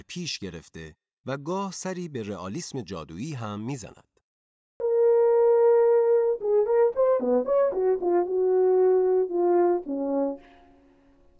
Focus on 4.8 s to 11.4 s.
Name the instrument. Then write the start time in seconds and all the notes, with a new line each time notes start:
horn
4.80 A#4
6.40 G#4
6.66 A#4
6.95 C5
7.19 B3
7.45 C#5
7.72 F#4
8.00 F4
8.26 F#4
9.29 F4
9.86 C#4